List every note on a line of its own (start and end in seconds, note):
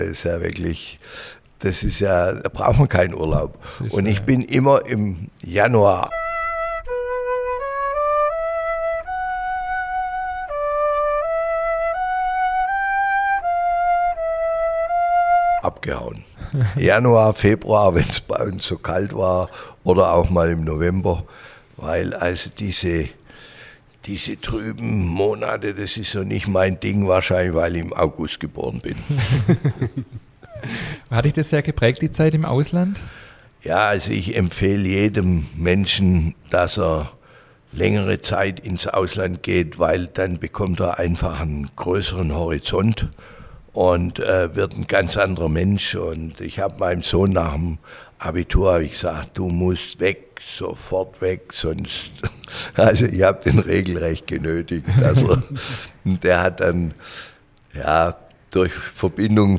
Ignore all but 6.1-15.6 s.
6.10 6.83 E5
6.86 7.59 B4
7.59 7.93 C#5
7.93 8.29 D5
8.29 9.02 E5
9.04 10.48 F#5
10.48 11.21 D5
11.21 11.93 E5
11.93 12.66 F#5
12.66 13.39 G5
13.41 14.15 F5
14.15 14.87 E5
14.87 15.60 F5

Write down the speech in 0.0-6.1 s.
ist ja wirklich, das ist ja, da braucht man keinen Urlaub. Und ich bin immer im Januar